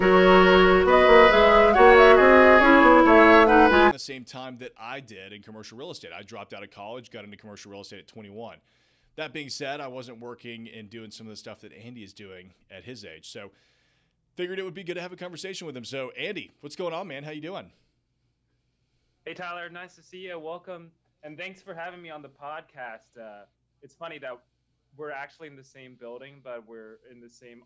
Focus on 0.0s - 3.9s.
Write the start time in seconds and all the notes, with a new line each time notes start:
0.00 F#3 F#4 A#4 C#5
0.84 B3 B4 D#5
1.07 A#3
1.30 G#3 G#4 E5
1.72 A#3 F#4 C#5 F#5
1.97 E5
2.15 C4 G#4 D#5
2.60 C#4 E4 C#5
2.82 B3
3.04 A3 C#5 E5
3.46 D#4 B4 F#5
3.69 G#3 F4 G#5